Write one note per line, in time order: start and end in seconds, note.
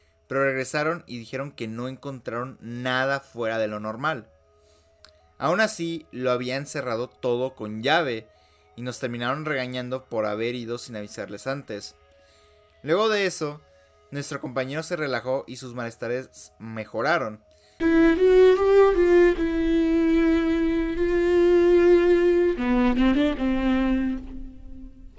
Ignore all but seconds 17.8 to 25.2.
17.80 18.16 E4
18.16 18.56 F#4
18.56 18.95 G4
18.95 19.35 F4
19.37 20.96 E4
20.96 22.56 F4
22.57 22.96 B3
22.96 23.14 C4
23.14 23.34 D4
23.37 24.17 C4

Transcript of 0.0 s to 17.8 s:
pero regresaron y dijeron que no encontraron nada fuera de lo normal. Aún así, lo habían cerrado todo con llave y nos terminaron regañando por haber ido sin avisarles antes. Luego de eso, nuestro compañero se relajó y sus malestares mejoraron.